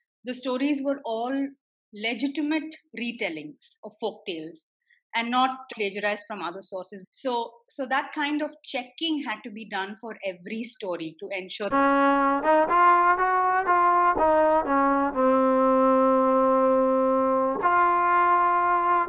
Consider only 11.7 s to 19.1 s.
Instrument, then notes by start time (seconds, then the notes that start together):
trombone
11.70 C#4
12.43 D#4
12.69 F4
13.18 F#4
13.66 F4
14.18 D#4
14.65 C#4
15.13 C4
17.62 F4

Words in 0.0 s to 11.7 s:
the stories were all legitimate retellings of folk tales and not plagiarized from other sources. So so that kind of checking had to be done for every story to ensure